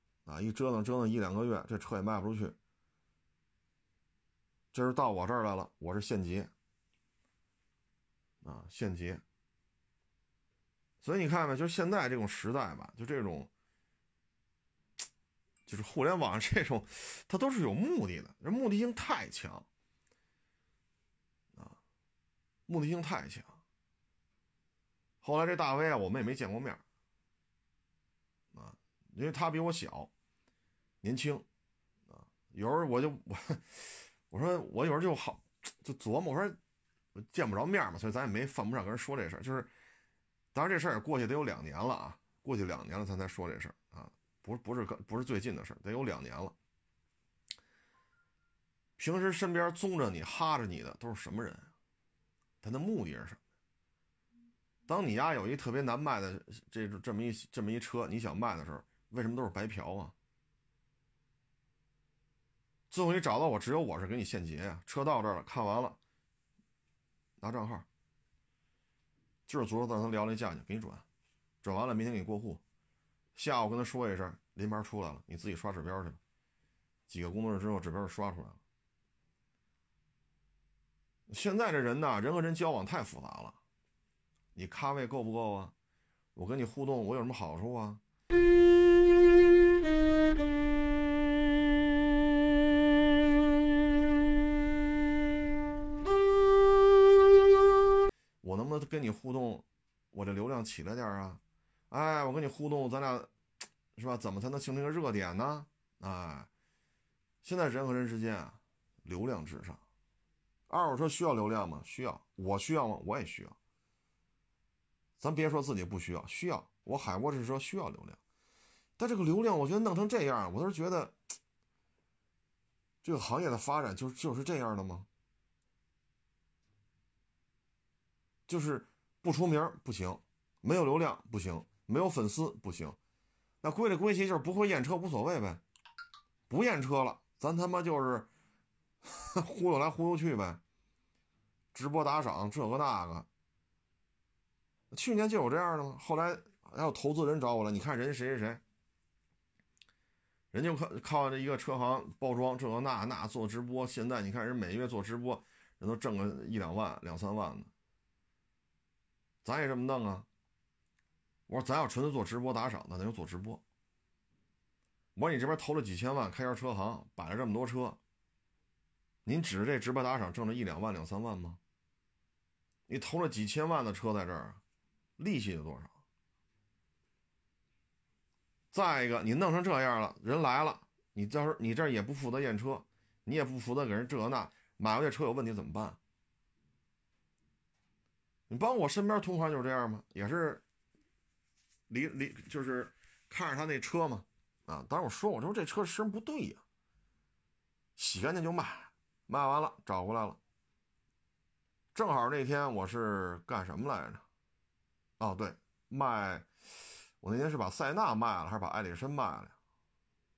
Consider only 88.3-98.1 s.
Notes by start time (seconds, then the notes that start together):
88.30 F4
89.82 D#4
90.36 D4
96.05 G4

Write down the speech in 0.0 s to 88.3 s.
啊，一折腾折腾一两个月，这车也卖不出去。这是到我这儿来了，我是现结，啊，现结。所以你看吧，就现在这种时代吧，就这种，就是互联网 这种，它都是有目的的，这目的性太强。啊目的性太强。后来这大 V 啊，我们也没见过面 啊，因为他比我小，年轻啊。有时候我就我我说我有时候就好就琢磨，我说见不着面嘛，所以咱也没犯不上跟人说这事儿。就是，当然这事儿也过去得有两年了啊，过去两年了，咱才说这事儿啊，不不是不是最近的事儿，得有两年了。平时身边宗着你、哈着你的都是什么人？他的目的是什么？当你家有一特别难卖的这这么一这么一车，你想卖的时候，为什么都是白嫖啊？最后你找到我，只有我是给你现结呀。车到这儿了，看完了，拿账号，就是昨儿跟他聊那价钱，给你转，转完了明天给你过户，下午跟他说一声，临牌出来了，你自己刷指标去吧。几个工作日之后，指标就刷出来了。现在这人呐，人和人交往太复杂了。你咖位够不够啊？我跟你互动，我有什么好处啊？